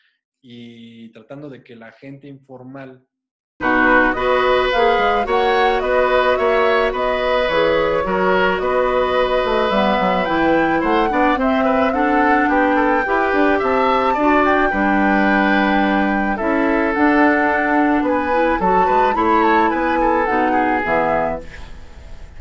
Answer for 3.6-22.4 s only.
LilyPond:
<<
  \new Staff \with { instrumentName = "flute" } { \time 4/4 \tempo 4 = 108 b'4 dis''4 f''4 fis''4 | dis''4 e''4 dis''4 cis''4~ | cis''4 dis''2 e''4 | g''4 fis''4 e''4 fis''4 |
g''2 a''4. g''8~ | g''2. e''4 | fis''2 gis''4 a''4 | b''8 a''8 gis''4 fis''4 e''4 | }
  \new Staff \with { instrumentName = "oboe" } { \time 4/4 fis'4 b'2 cis''4 | b'4 cis''4 b'2 | ais'4 b'2.~ | b'4 c''8 d''8 c''8 b'8 a'4 |
g'8 a'8 b'4 e''4 d''4 | b'2. a'4~ | a'2 b'4 a'8 b'8 | cis''4 b'8 a'4 gis'4. | }
  \new Staff \with { instrumentName = "clarinet" } { \time 4/4 dis'4 fis'4 gis'4 fis'4~ | fis'2. gis'4 | fis'2. b4 | e'4. d'8 c'4 d'4~ |
d'4 g'2 fis'4 | d'2. e'4 | d'2~ d'8 e'8 fis'4 | e'2 dis'4 b4 | }
  \new Staff \with { instrumentName = "bassoon" } { \time 4/4 b,4 b4 ais8 gis8 ais4 | b4 ais4 b4 e4 | fis4 b4. a8 g8 fis8 | e4 a8 b8 c'2 |
b4 e'8 d'8 c'4 d'4 | g2. cis'4 | d'2 b4 fis8 gis8 | a4 b4 b,4 e4 | }
>>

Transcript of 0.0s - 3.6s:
y tratando de que la gente informal